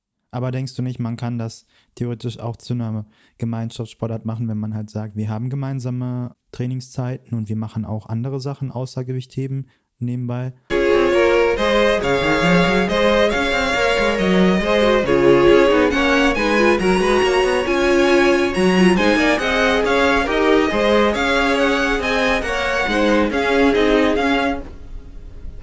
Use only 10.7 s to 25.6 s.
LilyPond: <<
  \new Staff \with { instrumentName = "violin" } { \time 4/4 \tempo 4 = 138 cis''2 dis''4 f''4~ | f''4 dis''4 f''2 | dis''2 cis''2 | fis''4 gis''4 ais''2 |
gis''2 ais''4 gis''4 | fis''4 f''4 dis''2 | f''4 fis''4 gis''4 fis''4~ | fis''4 f''4 dis''4 f''4 | }
  \new Staff \with { instrumentName = "violin" } { \time 4/4 gis'4 ais'4 c''4 cis''4~ | cis''4 c''4 cis''2~ | cis''4 c''4 gis'2 | cis''4 b'4 ais'8 b'8 cis''4~ |
cis''2. c''8 d''8 | dis''4 cis''4 ais'4 c''4 | cis''2 dis''4 cis''4 | c''4 gis'2. | }
  \new Staff \with { instrumentName = "viola" } { \time 4/4 f'2 gis'2~ | gis'2. ais'4~ | ais'4 gis'8 fis'8 f'4. dis'8 | cis'4 dis'8 f'8 fis'2 |
f'2 fis'8 f'8 dis'4 | gis'2 g'4 gis'4~ | gis'2. ais'4 | dis'4 cis'4 dis'4 cis'4 | }
  \new Staff \with { instrumentName = "cello" } { \time 4/4 cis'8 c'8 ais4 gis4 cis8 dis8 | f8 fis8 gis4 cis'8 c'8 ais8 gis8 | fis4 gis4 cis4 cis'8 b8 | ais4 gis4 fis8 gis8 ais8 b8 |
cis'2 fis4 gis8 ais8 | c'4 cis'4 dis'4 gis4 | cis'2 c'4 ais4 | gis4 cis'4 c'4 cis'4 | }
>>